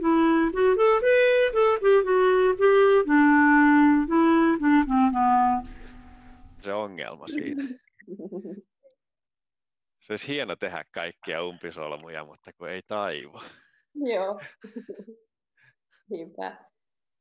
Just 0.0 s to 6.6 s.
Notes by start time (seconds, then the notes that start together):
0.00 E4
0.53 F#4
0.76 A4
1.01 B4
1.53 A4
1.81 G4
2.03 F#4
2.58 G4
3.05 D4
4.07 E4
4.59 D4
4.86 C4
5.11 B3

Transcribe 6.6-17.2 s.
se ongelma siinä. Se olisi hieno tehdä kaikkia umpisolmuja, mutta kun ei taivu. Joo. Niinpä.